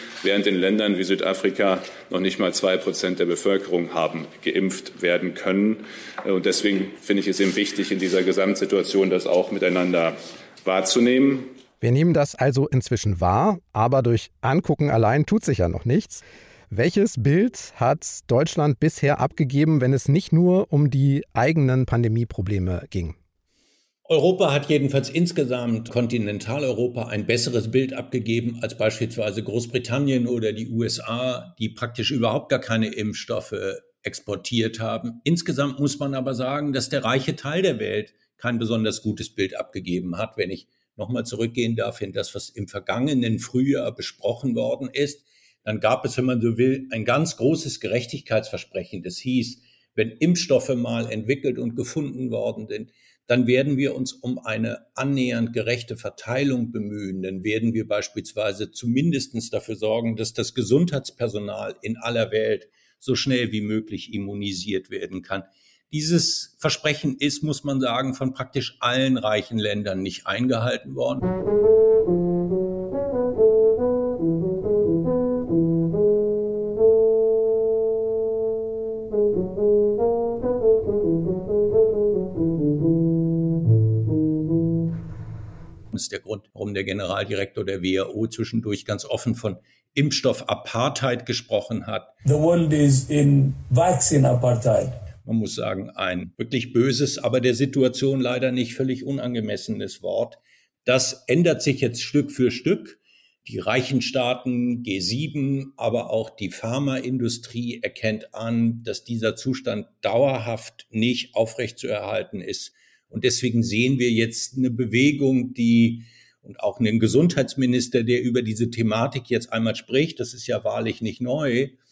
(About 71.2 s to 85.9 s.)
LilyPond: \new Staff \with { instrumentName = "tuba" } { \time 4/4 \tempo 4 = 140 fis8 gis8 a4 f4 fis4 | cis'8 b8 a4 b4 e8 fis8 | gis8 e8 b4 e4 gis4~ | gis4 a2.~ |
a2~ a8 gis8 fis8 gis8~ | gis8 ais4 b8 a8 gis8 e8 fis8 | gis8 a8 gis8 fis8 e8 d8 e4~ | e4 a,4 dis4 e4 | }